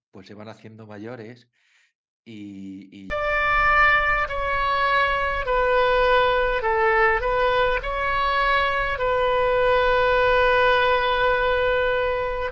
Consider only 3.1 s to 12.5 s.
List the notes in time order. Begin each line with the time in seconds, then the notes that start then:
3.10 D5
4.28 C#5
5.45 B4
6.62 A4
7.21 B4
7.82 C#5
8.98 B4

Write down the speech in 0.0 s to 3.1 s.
pues se van haciendo mayores y,